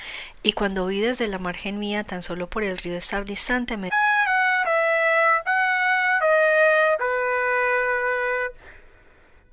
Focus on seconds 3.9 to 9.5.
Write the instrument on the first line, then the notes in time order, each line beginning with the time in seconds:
trumpet
3.90 G#5
4.26 F#5
4.65 E5
5.45 F#5
6.20 D#5
6.99 B4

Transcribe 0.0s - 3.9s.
Y cuando vi desde la margen mía tan solo por el río estar distante me